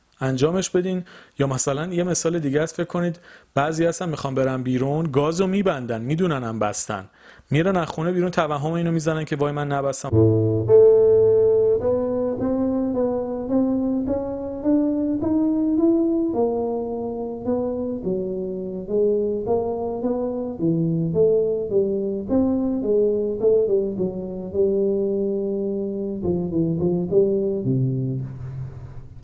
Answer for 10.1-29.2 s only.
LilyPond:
\new Staff \with { instrumentName = "tuba" } { \time 4/4 \tempo 4 = 106 a,4 a2 b4 | c'4 b4 c'4 cis'4 | d'4 dis'4 e'4 ais4~ | ais4 b4 fis4. gis8~ |
gis8 ais4 b4 e4 a8~ | a8 g4 c'4 gis4 a8 | g8 fis4 g2~ g8~ | g8 f8 e8 f8 g4 c4 | }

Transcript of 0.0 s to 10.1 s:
انجامش بدین. یا مثلا یه مثال دیگه است فکر کنید بعضی هستن می‌خوام برن بیرون گازو میبندن می‌دونن هم بستن. میرن از خونه بیرون توهم اینو می‌زنن که وای من نبستم